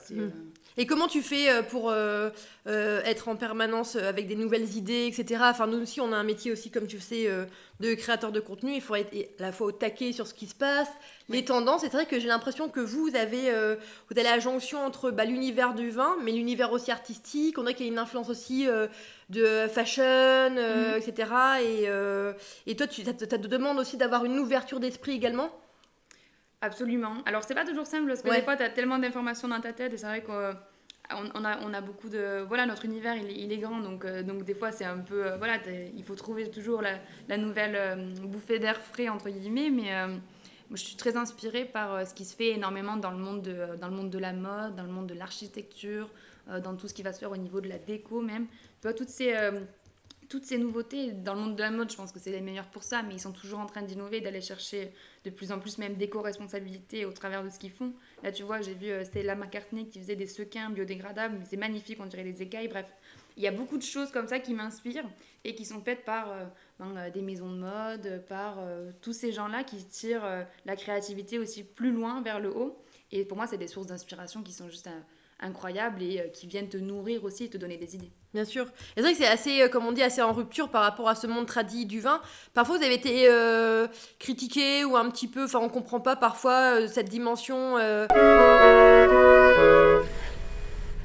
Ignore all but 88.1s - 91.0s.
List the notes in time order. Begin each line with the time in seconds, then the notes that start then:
88.10 C#4 G#4 C#5 E5
88.35 B3
88.58 A#3 F#4
89.06 B3 B4 D#5
89.54 E3 G#4 C#5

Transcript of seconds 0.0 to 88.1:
Hmm. Euh, Et comment tu fais euh, pour être en permanence avec des nouvelles idées, etc. Enfin, nous aussi, on a un métier aussi, comme tu sais, de créateur de contenu. Il faut être à la fois au taquet sur ce qui se passe, les tendances. C'est vrai que j'ai l'impression que vous, vous avez, vous avez la jonction entre bah, l'univers du vin, mais l'univers aussi artistique. On a qu'il y a une influence aussi de fashion, hmm. etc. Et, et toi, tu as, te demandes aussi d'avoir une ouverture d'esprit également? Absolument. Alors, c'est pas toujours simple parce que des fois, tu as tellement d'informations dans ta tête et c'est vrai qu'on on a, on a beaucoup de. Voilà, notre univers, il, il est grand donc, euh, donc des fois, c'est un peu. Euh, voilà, il faut trouver toujours la, la nouvelle euh, bouffée d'air frais, entre guillemets, mais. moi, je suis très inspirée par ce qui se fait énormément dans le monde de, dans le monde de la mode, dans le monde de l'architecture, dans tout ce qui va se faire au niveau de la déco même. Tu vois, toutes ces, toutes ces nouveautés, dans le monde de la mode, je pense que c'est les meilleurs pour ça, mais ils sont toujours en train d'innover, d'aller chercher de plus en plus même d'éco-responsabilité au travers de ce qu'ils font. Là, tu vois, j'ai vu euh, Stella McCartney qui faisait des sequins biodégradables, mais c'est magnifique, on dirait des écailles. Bref, il y a beaucoup de choses comme ça qui m'inspirent et qui sont faites par euh, ben, euh, des maisons de mode, par tous ces gens-là qui tirent la créativité aussi plus loin vers le haut. Et pour moi, c'est des sources d'inspiration qui sont juste incroyables et qui viennent te nourrir aussi et te donner des idées. Bien sûr. c'est vrai que c'est assez, comme on dit, assez en rupture par rapport à ce monde tradit du vin. Parfois, vous avez été critiqué ou un petit peu, enfin, on comprend pas parfois cette dimension